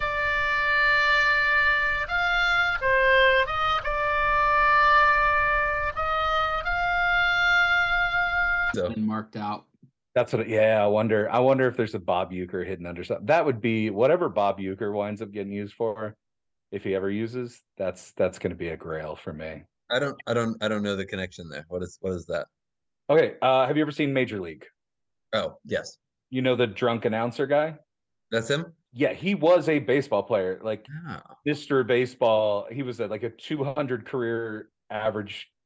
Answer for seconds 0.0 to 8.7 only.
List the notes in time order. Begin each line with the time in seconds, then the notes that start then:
0.00 D5
2.08 F5
2.81 C5
3.46 D#5
3.83 D5
5.95 D#5
6.64 F5